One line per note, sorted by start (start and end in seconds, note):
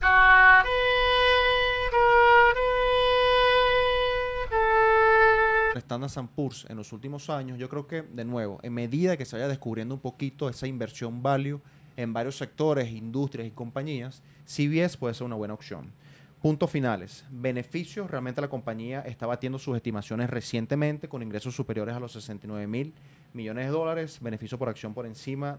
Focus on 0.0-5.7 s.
0.02 0.64 F#4
0.64 1.91 B4
1.92 2.54 A#4
2.54 4.46 B4
4.51 5.74 A4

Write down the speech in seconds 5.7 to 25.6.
el Standard Poor's en los últimos años, yo creo que, de nuevo, en medida que se vaya descubriendo un poquito esa inversión value en varios sectores, industrias y compañías, CBS puede ser una buena opción. Puntos finales. Beneficios. Realmente la compañía está batiendo sus estimaciones recientemente con ingresos superiores a los 69 mil millones de dólares. Beneficio por acción por encima